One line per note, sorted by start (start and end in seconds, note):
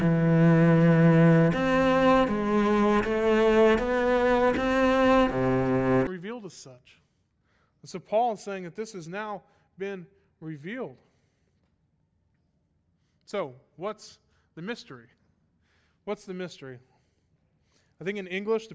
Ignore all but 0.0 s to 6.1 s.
0.00 1.52 E3
1.53 2.27 C4
2.27 3.03 G#3
3.04 3.78 A3
3.78 4.54 B3
4.56 5.30 C4
5.30 6.06 C3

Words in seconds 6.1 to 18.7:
revealed as such. And so Paul is saying that this has now been revealed. So, what's the mystery? What's the mystery? I think in English, the